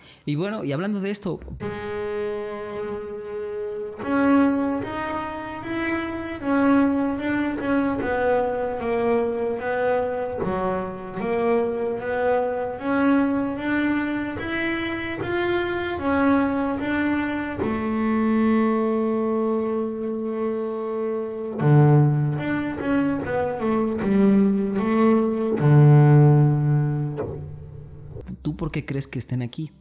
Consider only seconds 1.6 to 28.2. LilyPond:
\new Staff \with { instrumentName = "double bass" } { \time 4/4 \tempo 4 = 75 gis2. cis'4 | dis'4 e'4 cis'4 d'8 cis'8 | b4 ais4 b4 fis4 | ais4 b4 cis'4 d'4 |
e'4 f'4 cis'4 d'4 | a1~ | a4 d4 d'8 cis'8 b8 a8 | g4 a4 d2 | }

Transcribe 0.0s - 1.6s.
Y bueno, y hablando de esto,